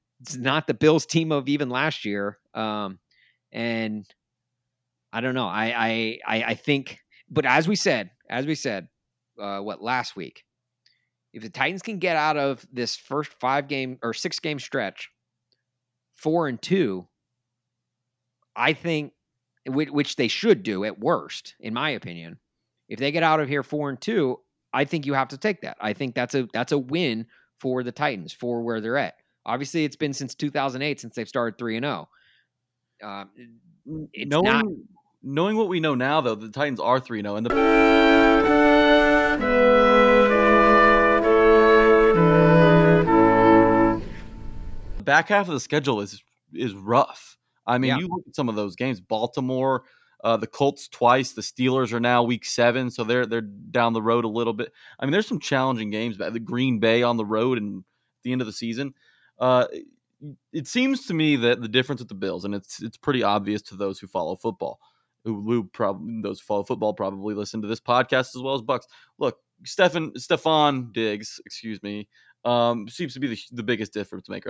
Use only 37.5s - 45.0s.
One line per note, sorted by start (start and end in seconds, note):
37.50 38.42 C#4
37.50 38.43 E4
37.50 39.36 A4
37.50 38.43 G5
38.43 39.35 D4
38.43 39.38 D4
38.43 39.36 F#5
39.37 41.23 G#3
39.37 40.29 B3
39.37 41.22 B4
39.37 40.29 E5
40.29 42.13 E4
40.29 41.21 D5
41.22 42.14 A3
41.22 42.58 A4
41.22 42.14 C#5
42.14 43.05 E3
42.14 43.05 D4
42.14 43.05 B4
42.58 43.04 G#4
43.05 43.97 A2
43.05 43.97 C#4
43.05 44.00 E4
43.05 43.97 A4